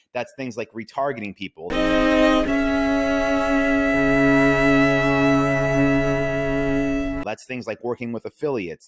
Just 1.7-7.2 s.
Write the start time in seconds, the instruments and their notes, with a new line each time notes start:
1.70 cello C4, viola D#4, violin G#4 D#5
2.45 viola C#4, cello C#4, violin E5
3.94 cello C#3